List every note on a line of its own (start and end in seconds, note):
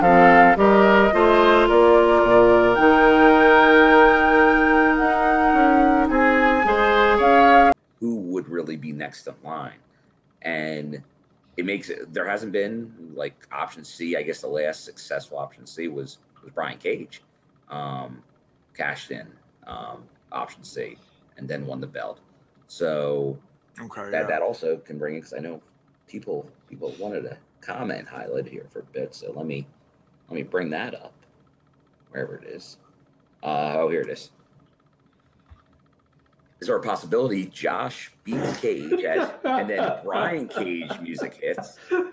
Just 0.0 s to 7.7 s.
0.00 0.55 F3
0.00 0.55 C4
0.00 0.57 A4
0.00 0.56 F5
0.55 1.11 G3
0.55 1.10 G4
0.55 1.14 A#4
0.55 1.67 D#5
1.12 1.68 A3
1.12 2.75 F4
1.12 1.68 C5
1.68 2.22 A#3
1.68 6.08 A#4
1.68 2.74 D5
2.22 2.77 A#2
2.74 4.98 D#3
2.74 6.60 D#4
2.74 4.95 G5
4.95 5.53 D#4
4.95 6.06 F#5
5.53 6.08 C#4
6.08 6.64 C4
6.08 6.65 G#4
6.08 7.18 G#5
6.63 7.19 G#3
6.63 7.72 G#4
6.63 7.17 C5
7.17 7.72 C#4
7.17 7.72 C#5
7.17 7.72 F5